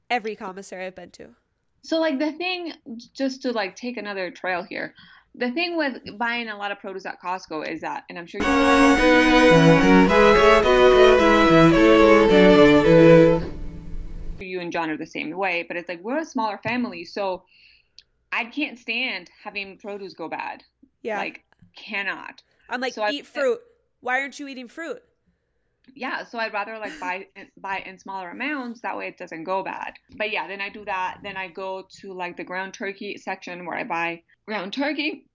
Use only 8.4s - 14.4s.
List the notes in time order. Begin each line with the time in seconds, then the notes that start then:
8.40 A#3 C#4 C#5 F#5
8.97 B3 D#4 B4
9.50 E3 C#4
9.81 F#3 A#4
10.07 G#3 G#4 B4 E5
10.34 A3 C#5
10.62 B3 F#4 B4 D#5
10.93 A3
11.18 G#3 E4 E5
11.49 E3
11.71 A3 A4 C#5
12.00 G#3
12.30 F#3 D4 D5
12.55 D3
12.84 E3 E4 B4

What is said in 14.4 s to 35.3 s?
you and John are the same way, but it's like we're a smaller family, so I can't stand having produce go bad. Yeah. Like cannot. I'm like, so I- eat fruit. Why aren't you eating fruit? Yeah, so I'd rather like buy buy in smaller amounts. That way it doesn't go bad. But yeah, then I do that. Then I go to like the ground turkey section where I buy ground turkey.